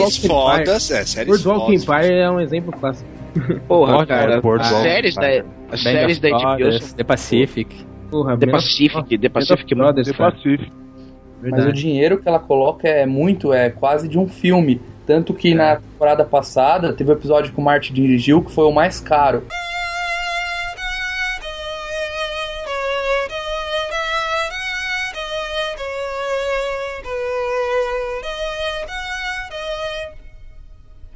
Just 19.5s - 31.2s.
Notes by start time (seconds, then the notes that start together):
19.50 F5
20.76 F#5
21.41 D#5
22.66 C#5
23.29 D#5
23.91 E5
24.50 F#5
25.13 D#5
25.77 C#5
27.03 B4
28.22 D#5
28.87 F#5
29.50 D#5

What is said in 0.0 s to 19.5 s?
Séries fodas, é, séries Boardwalk fodas. Empire é um exemplo clássico. Porra, cara. As séries da, Empire. as Band séries da HBO Brothers, são The Pacific. Porra, The Pacific, The Pacific Brothers, The cara. Pacific. Mas o dinheiro que ela coloca é muito, é quase de um filme. Tanto que na temporada passada teve um episódio que o Martin dirigiu que foi o mais caro.